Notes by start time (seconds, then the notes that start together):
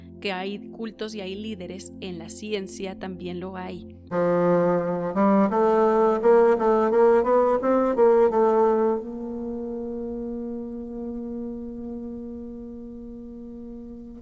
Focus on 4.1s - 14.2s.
4.11 F3
5.14 G3
5.50 A3
6.22 A#3
6.58 A3
6.90 A#3
7.23 B3
7.61 C4
7.95 A#3
8.30 A3
8.99 A#3